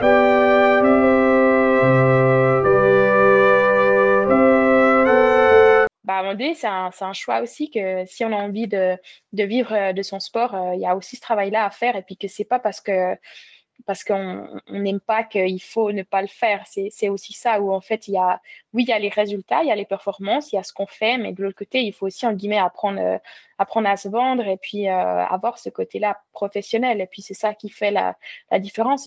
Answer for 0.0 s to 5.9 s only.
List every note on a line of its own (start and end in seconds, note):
0.00 0.81 B3
0.00 5.05 G4
0.00 1.02 D5
0.00 0.83 G5
0.81 1.81 C4
0.81 2.63 E5
1.02 2.63 C5
1.81 2.62 C3
2.63 4.27 G3
2.63 4.24 B4
2.63 4.25 D5
4.24 5.08 C4
4.24 5.87 C5
4.24 5.05 E5
5.05 5.48 B3
5.05 5.86 A4
5.05 5.86 F#5
5.48 5.87 A3